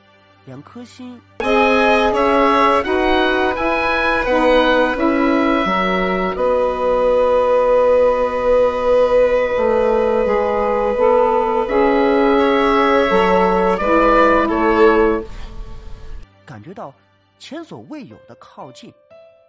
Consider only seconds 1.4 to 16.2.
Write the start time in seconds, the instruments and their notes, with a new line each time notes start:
1.40 bassoon C4, saxophone G#4, violin D#5, oboe G#5
2.12 bassoon C#4, violin C#5, oboe E5
2.82 bassoon D#4, saxophone F#4, violin B4, oboe F#5
3.54 saxophone E4, bassoon E4, oboe G#5
4.25 bassoon B3, saxophone D#4, oboe F#5
4.95 bassoon C#4, saxophone E4, oboe E5
5.65 bassoon F#3, saxophone F#4, violin A#4
6.35 bassoon B3, violin B4, oboe D#5
9.56 bassoon A3
10.24 bassoon G#3, saxophone G#4
10.95 bassoon B3, saxophone A4
11.67 bassoon C#4, saxophone G#4, oboe E5
12.38 violin C#5
13.07 bassoon F#3, saxophone A4
13.77 bassoon G#3, saxophone E4, violin B4, oboe D5
14.47 bassoon A3, violin A4, oboe C#5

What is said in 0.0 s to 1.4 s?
两颗心